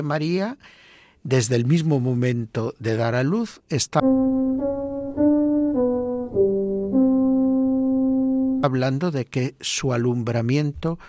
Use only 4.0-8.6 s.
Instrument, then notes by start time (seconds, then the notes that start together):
tuba
4.00 C4
4.58 C#4
5.16 D4
5.74 B3
6.34 G3
6.91 C4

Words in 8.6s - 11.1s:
hablando de que su alumbramiento